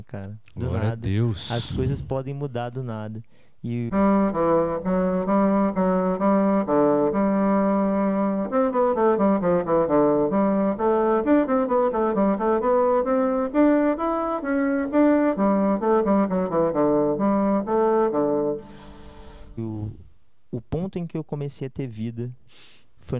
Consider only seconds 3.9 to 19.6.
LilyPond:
\new Staff \with { instrumentName = "bassoon" } { \time 4/4 \tempo 4 = 131 g4 e4 fis4 g4 | fis4 g4 d4 g4~ | g2 c'8 b8 a8 g8 | f8 e8 d4 g4 a4 |
d'8 c'8 b8 a8 g8 a8 b4 | c'4 d'4 e'4 cis'4 | d'4 g4 a8 g8 fis8 e8 | d4 g4 a4 d4 | }